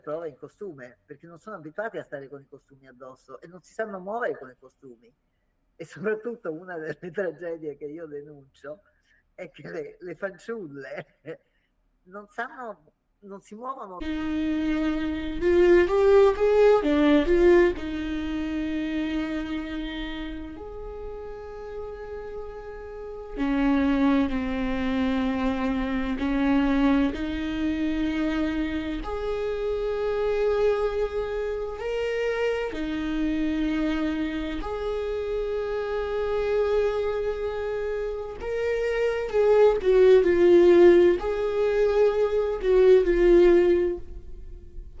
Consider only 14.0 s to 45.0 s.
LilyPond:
\new Staff \with { instrumentName = "viola" } { \time 4/4 \tempo 4 = 64 dis'4. f'8 g'8 gis'8 d'8 f'8 | dis'2. gis'4~ | gis'2 cis'4 c'4~ | c'4 cis'4 dis'2 |
gis'2. ais'4 | dis'2 gis'2~ | gis'2 ais'4 gis'8 fis'8 | f'4 gis'4. fis'8 f'4 | }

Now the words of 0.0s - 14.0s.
prove in costume, perché non sono abituati a stare con i costumi addosso e non si sanno muovere con i costumi e soprattutto una delle tragedie che io denuncio è che le, le fanciulle non sanno, non si muovono